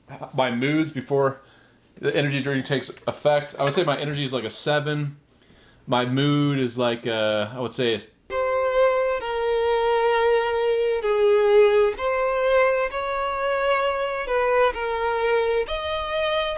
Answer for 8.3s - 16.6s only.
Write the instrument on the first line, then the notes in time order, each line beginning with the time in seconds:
violin
8.30 C5
9.20 A#4
11.01 G#4
11.97 C5
12.90 C#5
14.27 B4
14.74 A#4
15.67 D#5